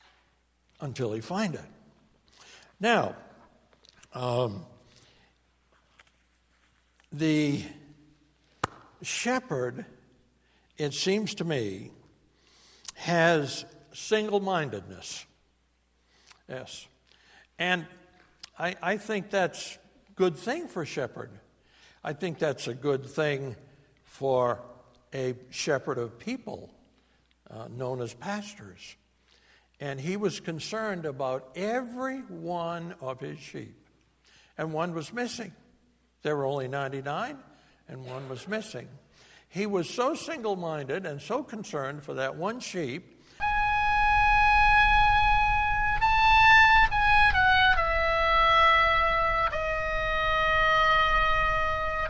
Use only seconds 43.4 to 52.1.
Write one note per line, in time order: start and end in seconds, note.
43.40 46.00 G#5
46.00 46.87 A5
46.91 47.33 G#5
47.33 47.76 F#5
47.76 49.50 E5
49.51 52.09 D#5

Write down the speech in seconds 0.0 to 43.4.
until he find it? Now, um, the shepherd, it seems to me, has single mindedness. Yes. And I, I think that's good thing for a shepherd. I think that's a good thing for a shepherd of people uh, known as pastors. And he was concerned about every one of his sheep. And one was missing. There were only 99, and one was missing. He was so single minded and so concerned for that one sheep